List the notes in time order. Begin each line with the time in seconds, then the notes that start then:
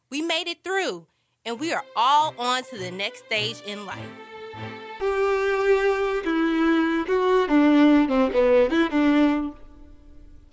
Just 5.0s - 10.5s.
5.00 G4
6.24 E4
7.07 F#4
7.48 D4
8.08 C4
8.33 B3
8.70 E4
8.90 D4